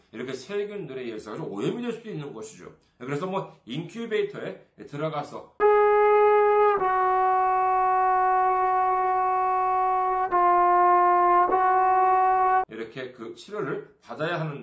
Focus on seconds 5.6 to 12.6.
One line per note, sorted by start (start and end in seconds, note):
5.60 6.78 G#4
6.79 10.31 F#4
10.31 11.48 F4
11.50 12.64 F#4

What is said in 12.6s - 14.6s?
이렇게 그 치료를 받아야 하는